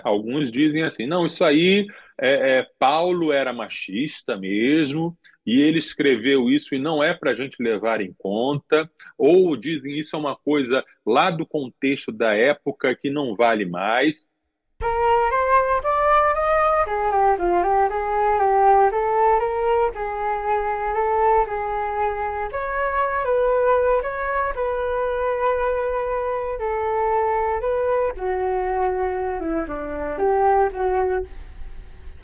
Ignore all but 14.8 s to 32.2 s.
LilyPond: \new Staff \with { instrumentName = "flute" } { \time 4/4 \tempo 4 = 117 ais'4 c''4 d''4 dis''4 | gis'8 g'8 f'8 g'8 gis'4 g'4 | a'4 ais'4 gis'2 | a'4 gis'2 cis''4~ |
cis''8 b'4. cis''4 b'4~ | b'2. a'4~ | a'4 b'4 fis'2~ | fis'8 e'8 d'4 g'4 fis'4 | }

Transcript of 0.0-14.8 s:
Alguns dizem assim: não, isso aí, é, é, Paulo era machista mesmo, e ele escreveu isso e não é para a gente levar em conta, ou dizem isso é uma coisa lá do contexto da época que não vale mais.